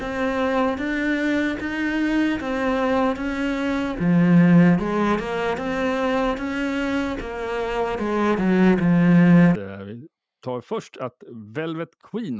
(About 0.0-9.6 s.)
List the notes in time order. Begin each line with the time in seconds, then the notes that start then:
0.00 C4
0.77 D4
1.60 D#4
2.40 C4
3.16 C#4
3.99 F3
4.79 G#3
5.19 A#3
5.57 C4
6.37 C#4
7.20 A#3
7.98 G#3
8.37 F#3
8.79 F3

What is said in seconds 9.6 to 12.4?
eh, vi tar först att Velvet Queen